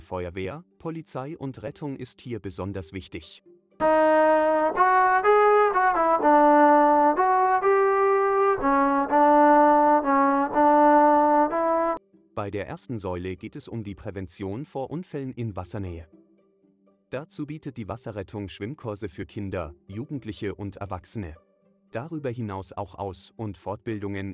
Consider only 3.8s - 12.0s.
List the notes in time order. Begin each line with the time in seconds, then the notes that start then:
3.80 D#4
4.76 F#4
5.23 G#4
5.73 F#4
5.95 E4
6.21 D4
7.16 F#4
7.62 G4
8.60 C#4
9.10 D4
10.02 C#4
10.54 D4
11.50 E4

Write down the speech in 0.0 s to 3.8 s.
Feuerwehr, Polizei und Rettung ist hier besonders wichtig.